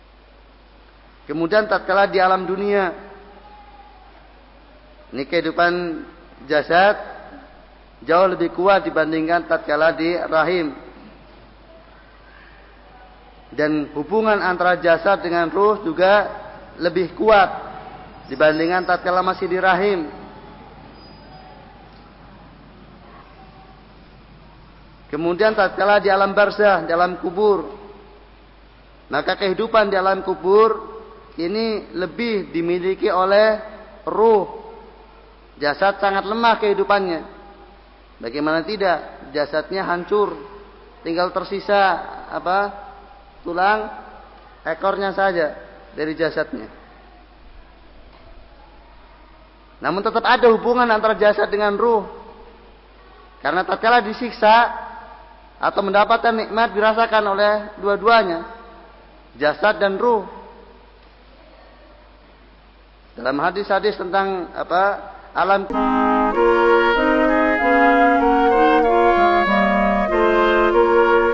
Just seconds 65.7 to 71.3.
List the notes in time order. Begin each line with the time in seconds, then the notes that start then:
65.70 G#3 C4 D#4 G#4
66.31 A#3 F4 A#4 C#5
66.94 C4 D#4 D#5
67.27 G#4
67.58 B3 C#4 F5
68.19 A#3 A#4 F#5
68.49 D#4 C5
68.82 F4 C#5 F5
69.16 G#3
69.45 G3 A#3 D#5
70.08 A3 F4 C5
70.71 A#3 A#4 C#5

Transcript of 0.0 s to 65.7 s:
kemudian tatkala di alam dunia ini kehidupan jasad jauh lebih kuat dibandingkan tatkala di rahim. Dan hubungan antara jasad dengan ruh juga lebih kuat dibandingkan tatkala masih di rahim. Kemudian tatkala di alam barzah, di alam kubur, maka kehidupan di alam kubur ini lebih dimiliki oleh ruh Jasad sangat lemah kehidupannya. Bagaimana tidak? Jasadnya hancur. Tinggal tersisa apa? Tulang ekornya saja dari jasadnya. Namun tetap ada hubungan antara jasad dengan ruh. Karena tatkala disiksa atau mendapatkan nikmat dirasakan oleh dua-duanya, jasad dan ruh. Dalam hadis-hadis tentang apa alam